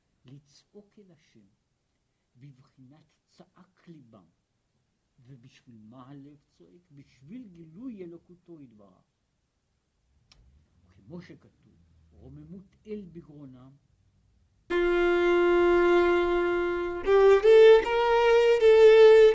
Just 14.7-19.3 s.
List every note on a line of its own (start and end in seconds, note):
14.70 17.03 F4
17.05 17.43 G4
17.43 17.82 A4
17.84 18.60 A#4
18.60 19.34 A4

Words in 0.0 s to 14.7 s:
לצעוק אל השם בבחינת צעק ליבם. ובשביל מה הלב צועק? בשביל גילוי אלוקותו יתברך. כמו שכתוב, רוממות אל בגרונם,